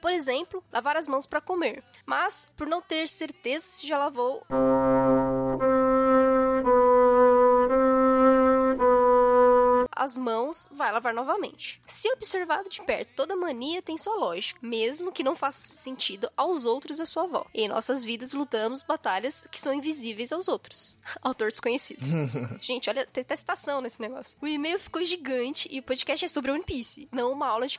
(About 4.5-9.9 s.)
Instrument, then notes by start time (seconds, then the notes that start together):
bassoon
4.50 C3
5.59 C4
6.63 B3
7.68 C4
8.78 B3